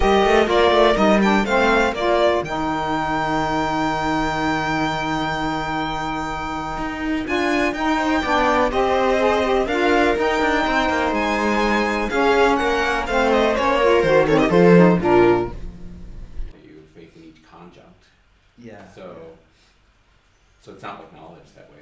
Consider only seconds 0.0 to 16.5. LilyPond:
<<
  \new Staff \with { instrumentName = "violin" } { \time 4/4 \tempo 4 = 124 dis''4 d''4 dis''8 g''8 f''4 | d''4 g''2.~ | g''1~ | g''2. gis''4 |
g''2 dis''2 | f''4 g''2 gis''4~ | gis''4 f''4 fis''4 f''8 dis''8 | cis''4 c''8 cis''16 dis''16 c''4 ais'4 | }
  \new Staff \with { instrumentName = "viola" } { \time 4/4 ais'2. c''4 | ais'1~ | ais'1~ | ais'1~ |
ais'8 c''8 d''4 c''2 | ais'2 c''2~ | c''4 gis'4 ais'4 c''4~ | c''8 ais'4 a'16 g'16 a'4 f'4 | }
  \new Staff \with { instrumentName = "saxophone" } { \time 4/4 g'4 f'4 dis'8 d'8 c'4 | f'4 dis'2.~ | dis'1~ | dis'2. f'4 |
dis'4 d'4 g'4 gis'8 g'8 | f'4 dis'2.~ | dis'4 cis'2 c'4 | cis'8 f'8 fis'8 c'8 f'8 dis'8 d'4 | }
  \new Staff \with { instrumentName = "cello" } { \time 4/4 g8 a8 ais8 a8 g4 a4 | ais4 dis2.~ | dis1~ | dis2 dis'4 d'4 |
dis'4 b4 c'2 | d'4 dis'8 d'8 c'8 ais8 gis4~ | gis4 cis'4 ais4 a4 | ais4 dis4 f4 ais,4 | }
>>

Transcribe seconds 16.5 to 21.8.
that you have faith in each conjunct. Yeah. So, yeah. So it's not acknowledged that way.